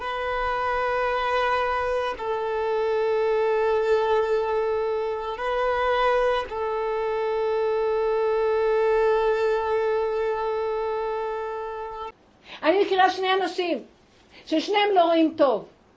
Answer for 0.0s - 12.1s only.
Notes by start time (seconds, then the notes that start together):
0.00 B4
2.18 A4
5.37 B4
6.49 A4